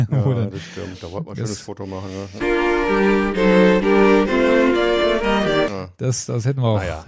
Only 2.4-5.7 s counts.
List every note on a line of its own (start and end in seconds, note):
2.40 2.87 A#3
2.40 3.33 D4
2.40 2.86 F4
2.40 3.34 A#4
2.87 3.34 G3
2.87 3.34 G4
3.33 3.79 F#3
3.33 3.80 D#4
3.33 3.82 A4
3.33 3.82 C5
3.79 4.26 G3
3.79 4.28 D4
3.79 4.27 G4
3.79 4.25 A#4
4.25 4.73 A3
4.25 4.75 C4
4.25 5.18 F4
4.25 4.72 C5
4.73 4.97 A#3
4.73 5.68 A#3
4.73 5.21 D5
5.01 5.23 A3
5.18 5.46 G3
5.18 5.41 A#4
5.18 5.46 D#5
5.43 5.68 D#3
5.43 5.67 G4
5.43 5.68 D5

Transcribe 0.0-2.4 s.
Ja, Oder- das stimmt. Da wollten wir ein das- schönes Foto machen. Ne?